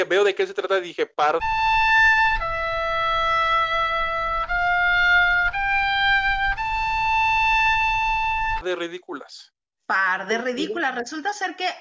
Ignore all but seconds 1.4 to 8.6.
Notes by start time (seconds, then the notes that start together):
1.40 A5
2.40 E5
4.48 F5
5.52 G5
6.57 A5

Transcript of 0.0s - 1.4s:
veo de qué se trata dije, par